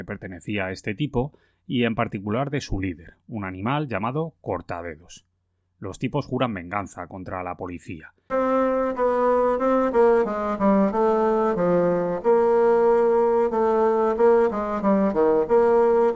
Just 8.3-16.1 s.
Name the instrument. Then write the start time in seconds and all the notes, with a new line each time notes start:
bassoon
8.30 C4
8.95 B3
9.58 C4
9.92 A#3
10.24 G#3
10.59 G3
10.91 A3
11.55 F3
12.23 A#3
13.50 A3
14.16 A#3
14.50 G#3
14.81 G3
15.13 D#3
15.47 A#3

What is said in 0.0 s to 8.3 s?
pertenecía este tipo y en particular de su líder, un animal llamado Cortadedos. Los tipos juran venganza contra la policía,